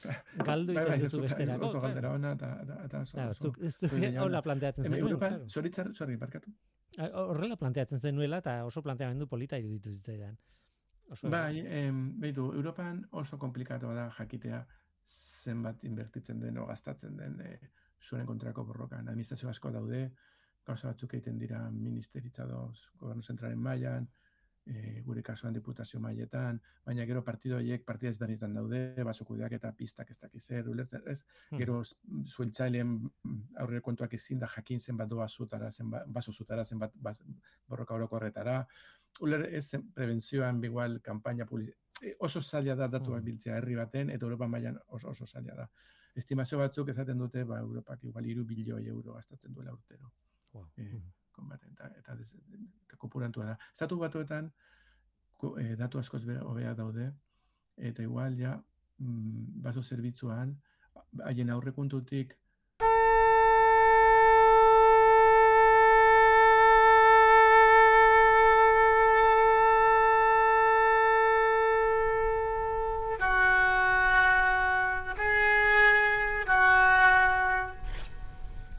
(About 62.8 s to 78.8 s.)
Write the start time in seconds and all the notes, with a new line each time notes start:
62.80 A4
73.18 F#4
75.17 G#4
76.46 F#4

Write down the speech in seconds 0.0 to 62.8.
galdu Bai, bai, duzu zuk- besterako. Oso galdera ona, eta, oso, hola planteatzen zenuen. Europa, zoritzar, sorry, barkatu. Horrela planteatzen zenuela eta oso planteamendu polita iruditu zitzaidan. Oso Bai, em, behitu, Europan oso komplikatoa da jakitea zenbat inbertitzen den o gastatzen den e, zuen kontrako borrokan. Administrazio asko daude, gauza batzuk egiten dira ministeritza doz, gobernu zentralen mailan, e, gure kasuan diputazio mailetan, baina gero partido horiek partida ezberdinetan daude, basokudeak eta pistak ez dakiz zer, ulertzen, ez? Hmm. Gero zueltzaileen aurre kontuak ezin da jakin zenbat doa zutara, zenbat, baso zutara, zenbat bas- borroka orokorretara. Uler, ez prebentzioan igual kanpaina publiz... e, oso zaila da datuak Mm. biltzea herri baten, eta Europa mailan oso, oso zaila da. Estimazio batzuk esaten dute, ba, Europak igual iru bilioi euro gastatzen duela urtero Wow. Eh, Mhm. konbaten, eta, eta, des, eta kopurantua da. Estatu batuetan, ko, eh, datu askoz be- hobea daude, eta igual, ja, mm, baso zerbitzuan, haien aurrekuntutik,